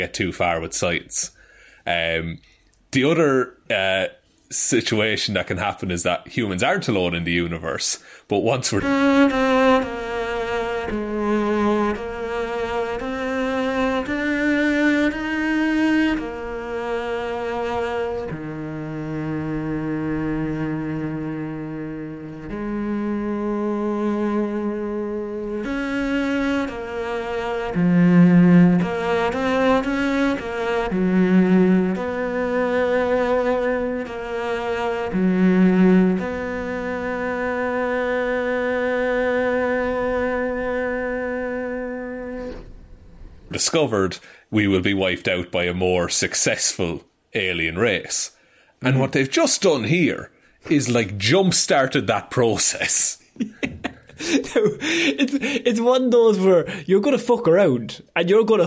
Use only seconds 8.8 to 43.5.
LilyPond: \new Staff \with { instrumentName = "cello" } { \time 4/4 \tempo 4 = 57 cis'8 c'8 ais4 gis4 ais4 | c'4 d'4 dis'4 ais4~ | ais4 dis2.~ | dis4 gis2. |
cis'4 ais4 f4 ais8 c'8 | cis'8 ais8 fis4 b2 | ais4 fis4 b2~ | b1 | }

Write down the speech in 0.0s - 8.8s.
get too far with science. Um, the other uh, situation that can happen is that humans aren't alone in the universe, but once we're